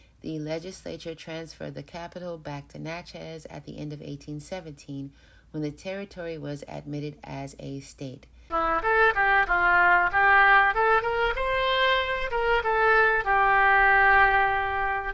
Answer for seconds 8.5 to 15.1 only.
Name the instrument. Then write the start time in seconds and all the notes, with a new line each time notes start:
oboe
8.50 E4
8.82 A4
9.15 G4
9.46 F4
10.12 G4
10.74 A4
11.02 A#4
11.35 C5
12.31 A#4
12.63 A4
13.24 G4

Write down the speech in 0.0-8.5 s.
the legislature transferred the capital back to Natchez at the end of 1817 when the territory was admitted as a state.